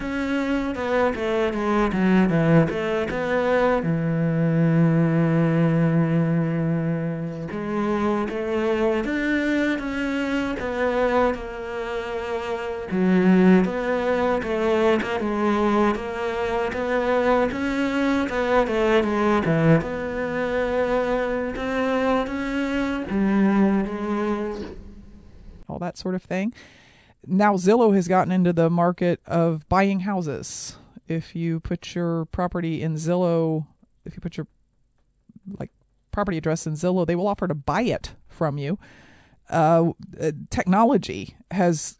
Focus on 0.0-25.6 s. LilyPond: \new Staff \with { instrumentName = "cello" } { \time 4/4 \tempo 4 = 78 cis'4 b8 a8 gis8 fis8 e8 a8 | b4 e2.~ | e4.~ e16 gis4 a4 d'16~ | d'8. cis'4 b4 ais4~ ais16~ |
ais8. fis4 b4 a8. ais16 gis16~ | gis8. ais4 b4 cis'4 b16~ | b16 a8 gis8 e8 b2~ b16 | c'4 cis'4 g4 gis4 | }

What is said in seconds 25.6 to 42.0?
all that sort of thing. Now Zillow has gotten into the market of buying houses. If you put your property in Zillow, if you put your like property address in Zillow, they will offer to buy it from you uh, technology has